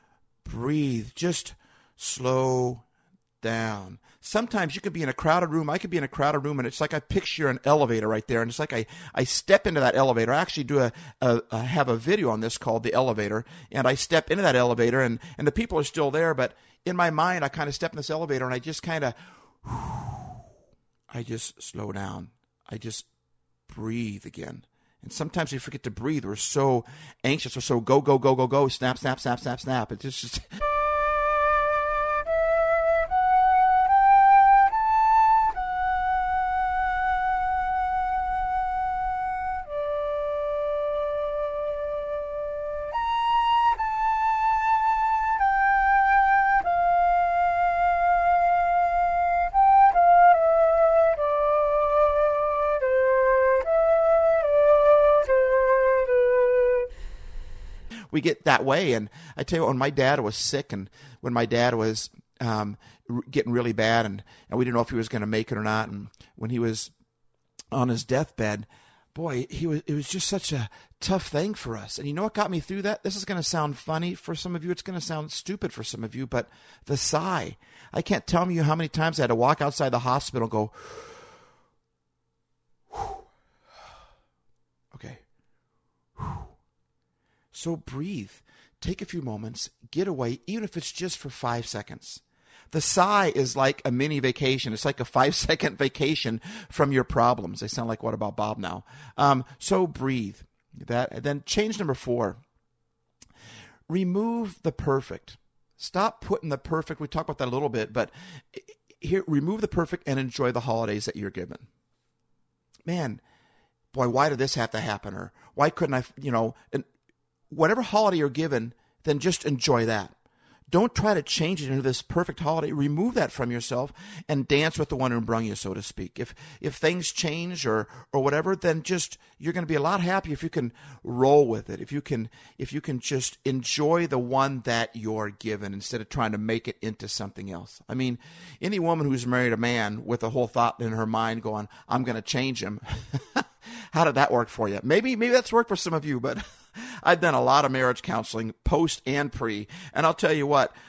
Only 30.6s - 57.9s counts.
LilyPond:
\new Staff \with { instrumentName = "flute" } { \time 4/4 \tempo 4 = 73 d''2 e''4 fis''4 | g''4 a''4 fis''2~ | fis''2. d''4~ | d''2. ais''4 |
a''2 g''4. f''8~ | f''2. g''8 f''8 | e''4 d''2 c''4 | e''4 d''4 c''4 b'4 | }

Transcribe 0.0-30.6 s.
breathe. Just slow down. Sometimes you could be in a crowded room. I could be in a crowded room, and it's like I picture an elevator right there, and it's like I, I step into that elevator. I actually do a, a, a have a video on this called the elevator, and I step into that elevator, and and the people are still there, but in my mind, I kind of step in this elevator, and I just kind of, I just slow down. I just breathe again. And sometimes we forget to breathe. We're so anxious. We're so go, go, go, go, go, snap, snap, snap, snap, snap. It's just,